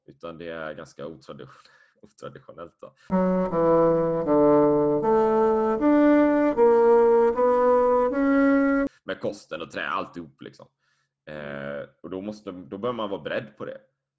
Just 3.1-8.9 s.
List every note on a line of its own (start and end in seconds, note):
3.10 3.48 F#3
3.50 4.24 E3
4.24 5.01 D3
5.01 5.78 A3
5.79 6.55 D4
6.55 7.32 A#3
7.34 8.10 B3
8.10 8.87 C#4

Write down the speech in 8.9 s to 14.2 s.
Med kosten och trä, alltihop liksom. Eh, och då, måste, då bör man vara beredd på det.